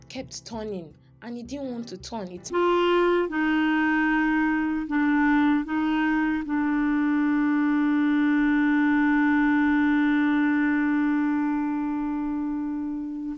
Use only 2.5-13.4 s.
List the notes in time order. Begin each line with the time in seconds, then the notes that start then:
2.50 F4
3.29 D#4
4.87 D4
5.64 D#4
6.45 D4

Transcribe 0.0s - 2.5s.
kept turning and he didn't want to turn. It's